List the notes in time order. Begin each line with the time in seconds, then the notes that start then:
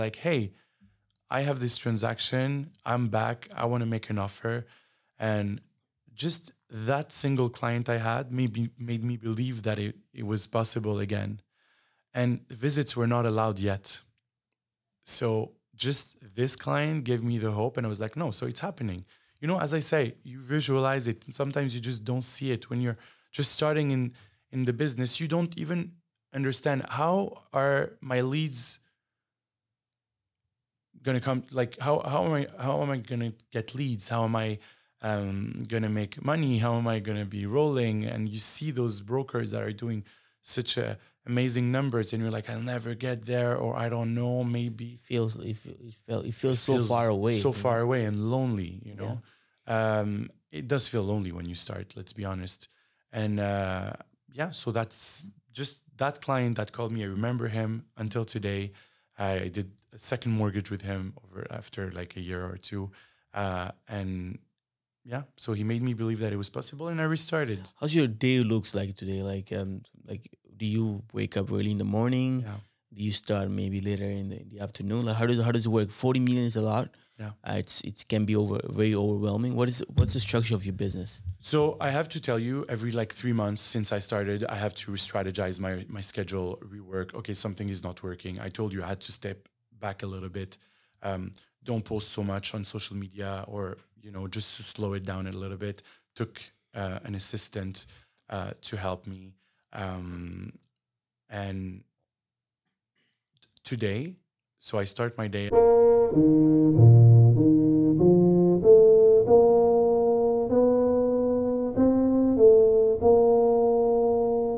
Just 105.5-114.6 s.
105.51 A#3
106.12 D#3
106.76 A#2
107.35 D#3
107.98 F3
108.62 A3
109.27 A#3
110.49 B3
111.76 C4
112.36 A3
113.01 A#3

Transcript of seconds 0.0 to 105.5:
like, "Hey, I have this transaction. I'm back. I want to make an offer." And just that single client I had maybe made me believe that it, it was possible again. And visits were not allowed yet. So just this client gave me the hope and I was like, no, so it's happening. You know, as I say, you visualize it. Sometimes you just don't see it when you're just starting in in the business. You don't even understand how are my leads gonna come like how how am I how am I gonna get leads? How am I um, gonna make money? How am I gonna be rolling? And you see those brokers that are doing such a amazing numbers, and you're like, I'll never get there, or I don't know, maybe It feels it, feel, it, feel, it feels so far away. so you know? far away and lonely. You know, um, it does feel lonely when you start. Let's be honest. And uh, yeah, so that's just that client that called me. I remember him until today. I did a second mortgage with him over after like a year or two, uh, and yeah, so he made me believe that it was possible, and I restarted. How's your day looks like today? Like um like do you wake up early in the morning? Yeah. Do you start maybe later in the, in the afternoon? Like how does how does it work? Forty million is a lot. Yeah. Uh, it's it can be over very overwhelming. What is what's the structure of your business? So I have to tell you, every like three months since I started, I have to re-strategize my my schedule, rework. Okay, something is not working. I told you I had to step back a little bit. Um, don't post so much on social media, or you know, just to slow it down a little bit. Took uh, an assistant uh, to help me, um, and today, so I start my day